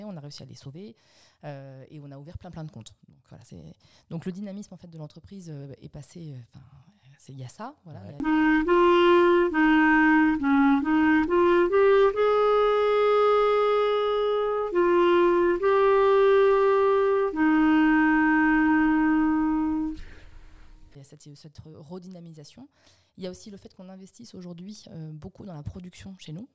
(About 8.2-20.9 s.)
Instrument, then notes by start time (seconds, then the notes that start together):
clarinet
8.20 D#4
8.65 F4
9.50 D#4
10.38 C#4
10.81 D#4
11.27 F4
11.69 G4
12.13 G#4
14.72 F4
15.59 G4
17.32 D#4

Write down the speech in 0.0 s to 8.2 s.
On a réussi à les sauver, euh, et on a ouvert plein plein de comptes. Donc voilà, donc le dynamisme en fait de l'entreprise est passé. il y a ça, voilà, il y a- Ouais.